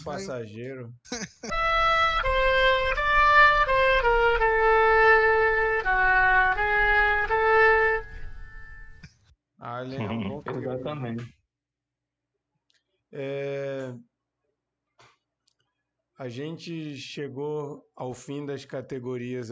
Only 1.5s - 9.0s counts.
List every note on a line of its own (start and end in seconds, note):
1.50 2.22 E5
2.23 2.95 C5
2.96 3.66 D5
3.66 4.02 C5
4.03 4.39 A#4
4.39 5.84 A4
5.84 6.55 F#4
6.55 7.28 G#4
7.29 8.01 A4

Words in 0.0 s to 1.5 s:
passageiro.